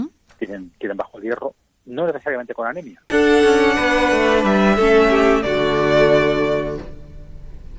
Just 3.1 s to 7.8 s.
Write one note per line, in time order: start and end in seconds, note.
3.10 3.43 D4
3.10 4.77 D4
3.10 3.75 A4
3.10 4.43 F#5
3.43 3.77 C#4
3.75 4.11 B3
3.75 4.74 B4
4.11 4.44 A3
4.44 4.77 G3
4.44 5.42 E5
4.74 5.44 A3
4.74 5.44 C#4
4.74 5.08 A4
5.09 5.43 G4
5.42 6.77 D3
5.42 6.77 A3
5.42 6.79 F#4
5.42 6.76 D5